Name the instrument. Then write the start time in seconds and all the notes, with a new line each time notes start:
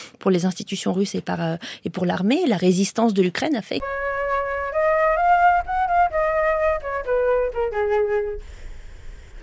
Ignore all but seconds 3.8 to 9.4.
flute
3.80 C#5
4.72 D#5
5.16 F5
5.66 F#5
5.87 F5
6.10 D#5
6.81 C#5
7.05 B4
7.53 A#4
7.71 G#4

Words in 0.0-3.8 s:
pour les institutions russes et par et pour l'armée, la résistance de l'Ukraine a fait